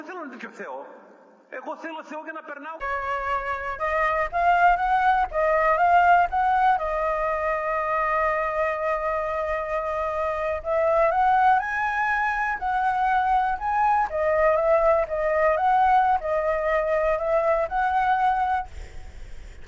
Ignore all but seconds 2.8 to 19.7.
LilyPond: \new Staff \with { instrumentName = "flute" } { \time 4/4 \tempo 4 = 121 cis''2 dis''4 f''4 | fis''4 dis''4 f''4 fis''4 | dis''1~ | dis''2.~ dis''8. e''16~ |
e''8. fis''4 gis''2 fis''16~ | fis''4.~ fis''16 gis''4 dis''4 e''16~ | e''8. dis''4 fis''4~ fis''16 dis''4~ | dis''4 e''4 fis''2 | }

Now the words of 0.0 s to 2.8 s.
θέλω ένα τέτοιο Θεό. Εγώ θέλω Θεό για να περνάω